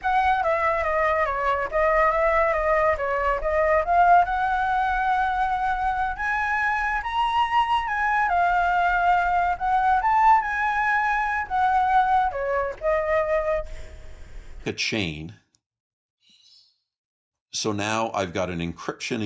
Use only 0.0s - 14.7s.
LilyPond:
\new Staff \with { instrumentName = "flute" } { \time 4/4 \tempo 4 = 141 fis''4 e''4 dis''4 cis''4 | dis''4 e''4 dis''4 cis''4 | dis''4 f''4 fis''2~ | fis''2~ fis''8 gis''4.~ |
gis''8 ais''2 gis''4 f''8~ | f''2~ f''8 fis''4 a''8~ | a''8 gis''2~ gis''8 fis''4~ | fis''4 cis''4 dis''2 | }